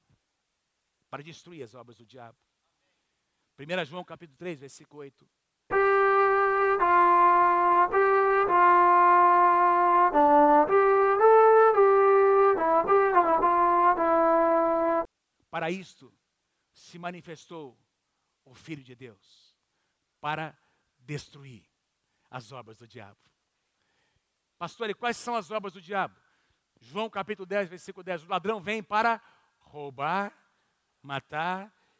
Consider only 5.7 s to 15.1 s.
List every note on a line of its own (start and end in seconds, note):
5.71 6.79 G4
6.79 7.89 F4
7.92 8.47 G4
8.47 10.12 F4
10.12 10.67 D4
10.67 11.19 G4
11.19 11.74 A4
11.74 12.56 G4
12.57 12.84 E4
12.87 13.13 G4
13.13 13.24 F4
13.24 13.38 E4
13.41 13.96 F4
13.96 15.05 E4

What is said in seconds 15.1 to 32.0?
Para isto se manifestou o Filho de Deus, para destruir as obras do diabo. Pastor, e quais são as obras do diabo? João capítulo 10, versículo 10. O ladrão vem para roubar, matar